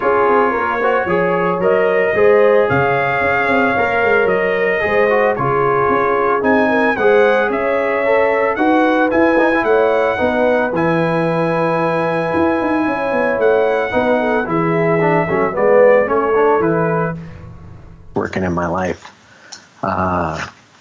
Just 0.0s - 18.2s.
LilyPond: <<
  \new Staff \with { instrumentName = "trumpet" } { \time 4/4 \tempo 4 = 112 cis''2. dis''4~ | dis''4 f''2. | dis''2 cis''2 | gis''4 fis''4 e''2 |
fis''4 gis''4 fis''2 | gis''1~ | gis''4 fis''2 e''4~ | e''4 d''4 cis''4 b'4 | }
  \new Staff \with { instrumentName = "horn" } { \time 4/4 gis'4 ais'8 c''8 cis''2 | c''4 cis''2.~ | cis''4 c''4 gis'2~ | gis'8 ais'8 c''4 cis''2 |
b'2 cis''4 b'4~ | b'1 | cis''2 b'8 a'8 gis'4~ | gis'8 a'8 b'4 a'2 | }
  \new Staff \with { instrumentName = "trombone" } { \time 4/4 f'4. fis'8 gis'4 ais'4 | gis'2. ais'4~ | ais'4 gis'8 fis'8 f'2 | dis'4 gis'2 a'4 |
fis'4 e'8 dis'16 e'4~ e'16 dis'4 | e'1~ | e'2 dis'4 e'4 | d'8 cis'8 b4 cis'8 d'8 e'4 | }
  \new Staff \with { instrumentName = "tuba" } { \time 4/4 cis'8 c'8 ais4 f4 fis4 | gis4 cis4 cis'8 c'8 ais8 gis8 | fis4 gis4 cis4 cis'4 | c'4 gis4 cis'2 |
dis'4 e'4 a4 b4 | e2. e'8 dis'8 | cis'8 b8 a4 b4 e4~ | e8 fis8 gis4 a4 e4 | }
>>